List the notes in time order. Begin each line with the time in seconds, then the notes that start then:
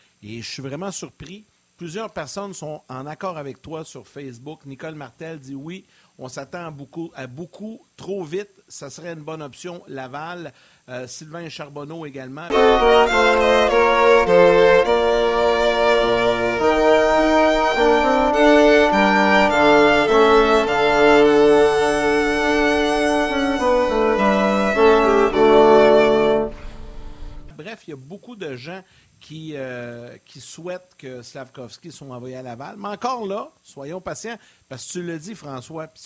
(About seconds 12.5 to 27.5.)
12.50 C4 F#4 A4 D#5
12.79 A#3 A#4
13.06 A3 F4 C5 F5
13.40 D#5
13.68 A#3 A#4 C#5
14.25 F3 A4 C5
14.84 A#3 A#4 D5
16.00 A#2
16.58 D#3 D#4 G5
17.17 D#4
17.75 A#3 D4
18.02 C4
18.32 D4 A4 F#5
18.91 G3 A#4 G5
19.50 D3 A4 F5
20.07 A3 C#4 E5
20.65 D3 D4 F5
21.24 F#5
22.42 D4
23.29 C#4
23.58 B3 B4
23.88 A3
24.17 G3 E5
24.73 A3 C#4 A4
25.04 G4
25.29 D3 A3 F#4 D5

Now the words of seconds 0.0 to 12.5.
et je suis vraiment surpris, plusieurs personnes sont en accord avec toi sur Facebook. Nicole Martel dit oui. On s'attend à beaucoup, à beaucoup trop vite. Ça serait une bonne option. Laval, euh, Sylvain Charbonneau également.